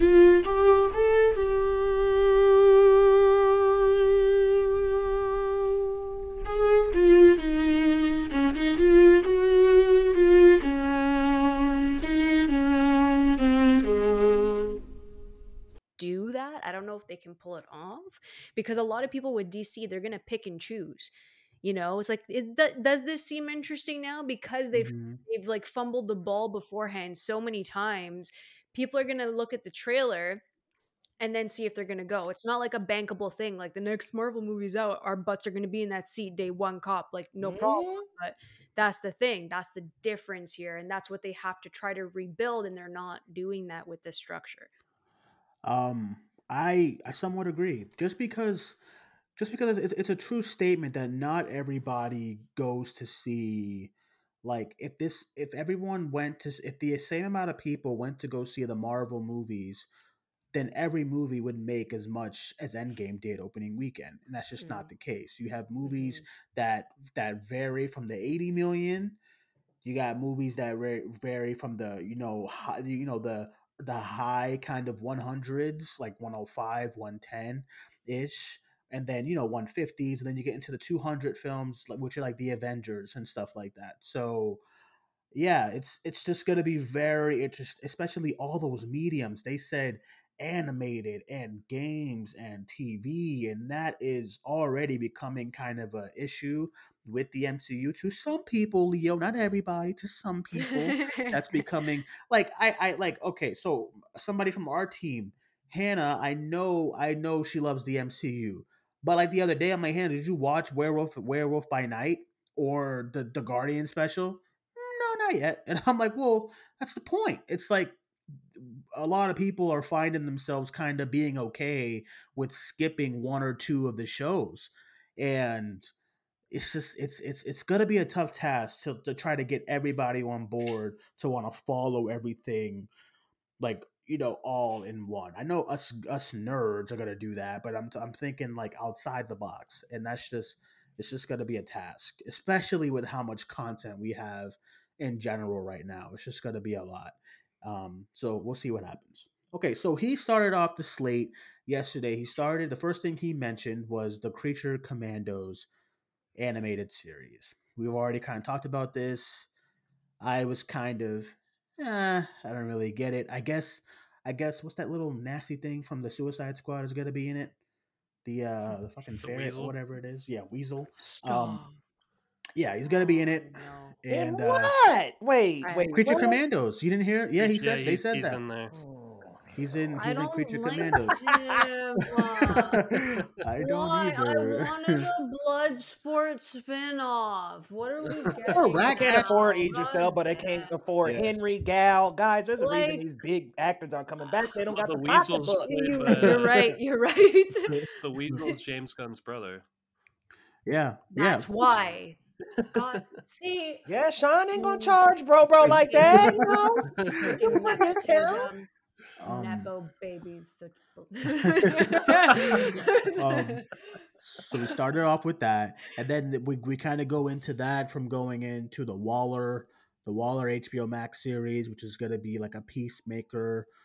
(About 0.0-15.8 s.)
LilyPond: \new Staff \with { instrumentName = "viola" } { \time 4/4 \tempo 4 = 130 f'4 g'4 a'4 g'4~ | g'1~ | g'1~ | g'2 gis'4 f'4 |
dis'2 cis'8 dis'8 f'4 | fis'2 f'4 cis'4~ | cis'2 dis'4 cis'4~ | cis'4 c'4 gis2 | }